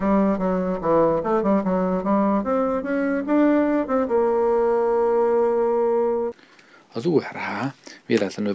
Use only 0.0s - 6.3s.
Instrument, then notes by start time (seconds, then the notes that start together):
bassoon
0.00 G3
0.38 F#3
0.81 E3
1.23 A3
1.42 G3
1.64 F#3
2.03 G3
2.43 C4
2.83 C#4
3.26 D4
3.87 C4
4.08 A#3